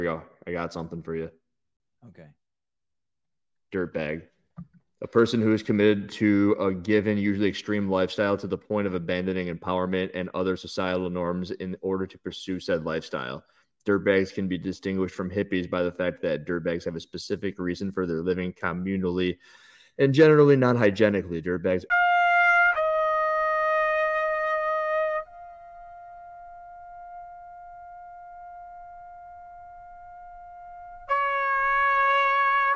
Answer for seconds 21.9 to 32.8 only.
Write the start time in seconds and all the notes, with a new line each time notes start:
21.90 F5
22.74 D#5
25.24 F5
31.08 C#5